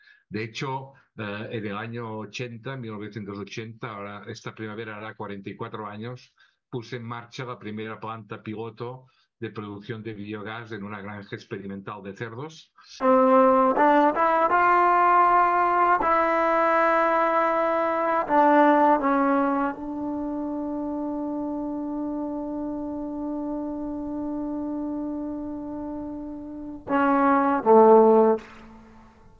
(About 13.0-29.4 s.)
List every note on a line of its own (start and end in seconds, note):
13.00 13.75 C4
13.76 14.14 D4
14.15 14.50 E4
14.50 16.00 F4
16.01 18.26 E4
18.27 19.00 D4
19.00 19.74 C#4
19.74 26.87 D4
26.88 27.63 C#4
27.63 28.38 A3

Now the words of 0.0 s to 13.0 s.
De hecho, eh, en el año 80, 1980, ahora esta primavera hará 44 años, puse en marcha la primera planta piloto de producción de biogás en una granja experimental de cerdos